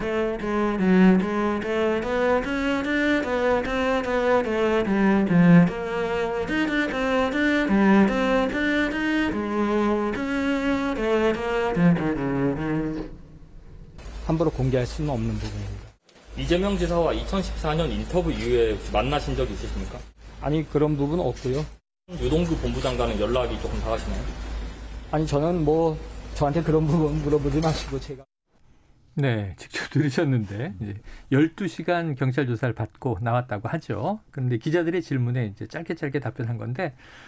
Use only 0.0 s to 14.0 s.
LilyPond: \new Staff \with { instrumentName = "cello" } { \time 4/4 \tempo 4 = 148 a4 gis4 fis4 gis4 | a4 b4 cis'4 d'4 | b4 c'4 b4 a4 | g4 f4 ais2 |
dis'8 d'8 c'4 d'4 g4 | c'4 d'4 dis'4 gis4~ | gis4 cis'2 a4 | ais4 f8 dis8 cis4 dis4 | }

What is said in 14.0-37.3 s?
함부로 공개할 수는 없는 부분입니다. 이재명 지사와 2014년 인터뷰 이후에 만나신 적 있으십니까? 아니 그런 부분 없고요. 유동규 본부장관은 연락이 조금 닿으시나요? 아니 저는 뭐 저한테 그런 부분 물어보지 마시고 제가 네, 직접 들으셨는데 이제 12시간 경찰 조사를 받고 나왔다고 하죠. 그런데 기자들의 질문에 이제 짧게 짧게 답변한 건데